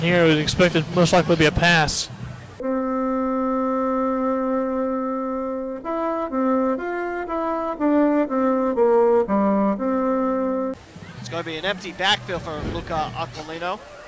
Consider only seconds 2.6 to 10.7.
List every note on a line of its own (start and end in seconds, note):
2.60 5.80 C4
5.84 6.30 E4
6.30 6.77 C4
6.77 7.26 F4
7.27 7.76 E4
7.78 8.27 D4
8.28 8.75 C4
8.75 9.24 A#3
9.27 9.76 G3
9.77 10.74 C4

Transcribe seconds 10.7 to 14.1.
It's going to be an empty backfield for Luca Aquilino.